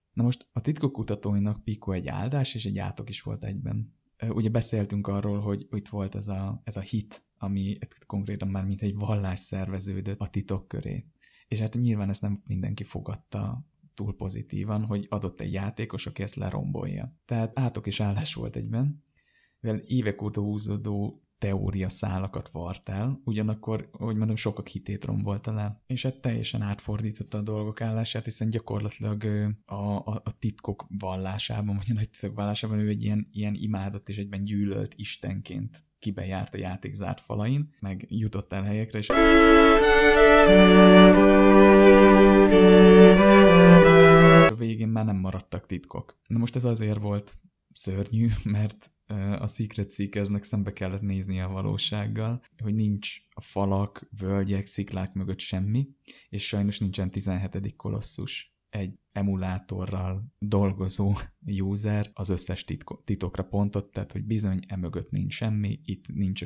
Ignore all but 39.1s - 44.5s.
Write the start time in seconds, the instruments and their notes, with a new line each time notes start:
39.10 cello C#4, viola E4, violin A4 E5
39.79 cello D4, viola D4, violin F#5
40.15 violin E5
40.46 cello F#3, violin D5
41.13 cello G3, violin G4 B4
42.49 cello F#3, violin A4 D5
43.16 cello G3, viola G4, violin B4
43.47 cello F3
43.84 cello E3, violin E5
44.21 violin C#5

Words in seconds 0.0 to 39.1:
Na most a kutatóinak Pico egy áldás és egy átok is volt egyben. Ugye beszéltünk arról, hogy itt volt ez a, ez a hit, ami konkrétan már mint egy vallás szerveződött a titok köré. És hát nyilván ezt nem mindenki fogadta túl pozitívan, hogy adott egy játékos, aki ezt lerombolja. Tehát átok és állás volt egyben, mivel évek óta húzódó teória szálakat vart el, ugyanakkor, hogy mondom, sokak hitét rombolta le, és hát teljesen átfordította a dolgok állását, hiszen gyakorlatilag a, a, a titkok vallásában, vagy a nagy titkok vallásában ő egy ilyen, ilyen imádott és egyben gyűlölt istenként kibe járt a játék zárt falain, meg jutott el helyekre, és